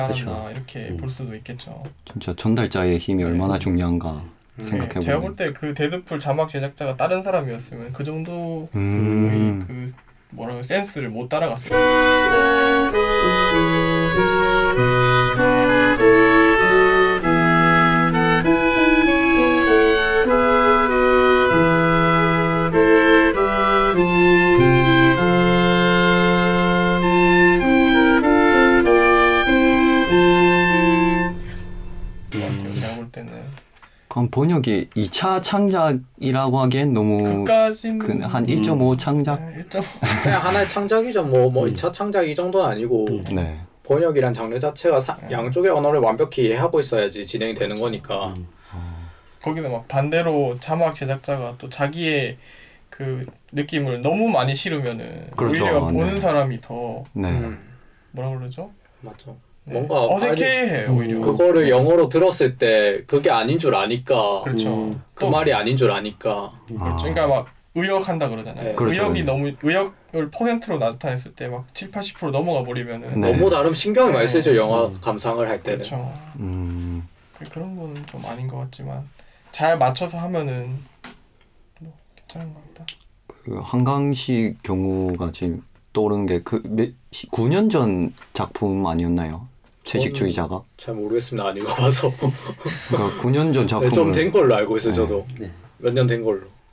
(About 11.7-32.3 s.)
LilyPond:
<<
  \new Staff \with { instrumentName = "oboe" } { \time 4/4 \tempo 4 = 98 b'4 cis''4 dis''4 cis''4~ | cis''4 dis''4 b'4 cis''4 | dis''4 e''4. fis''8 gis''4~ | gis''4 fis''4 e''4 dis''4 |
e''2 c''4 e''4 | a''4 g''4 f''2~ | f''4 a''4 g''4 f''4 | g''2 a''2 | }
  \new Staff \with { instrumentName = "oboe" } { \time 4/4 fis'2 b'2 | ais'4 b'4 fis'8 gis'8 a'4~ | a'4 gis'4. a'8 b'4 | cis''2 b'2~ |
b'2 a'4 b'4 | c''1~ | c''2~ c''8 ais'8 a'4 | d''4 c''2. | }
  \new Staff \with { instrumentName = "viola" } { \time 4/4 dis'4 cis'4 gis'2 | fis'2 d'4 e'4 | fis'4 b2 e'4~ | e'4. a'8 gis'4 fis'4 |
gis'2 e'4 g'4 | f'4. e'8 a'2~ | a'4 f'4 e'4 f'4~ | f'4 e'4 f'4 e'4 | }
  \new Staff \with { instrumentName = "tuba" } { \time 4/4 b4 ais4 gis8 fis8 e4 | fis4 b,4 b4 a4 | fis4 e2 e'8 dis'8 | cis'8 b8 a4 b2 |
e2 a4 g4 | f4 c4 f2~ | f2 c'4 d'8 c'8 | ais4 c'4 f2 | }
>>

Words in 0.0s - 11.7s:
않았나 그렇죠. 이렇게 음. 볼 수도 있겠죠. 진짜 전달자의 힘이 얼마나 중요한가 예, 생각해 제가. 볼때그 데드풀 자막 제작자가 다른 사람이었으면 그 정도의 음. 그 뭐라고 센스를 못 따라갔을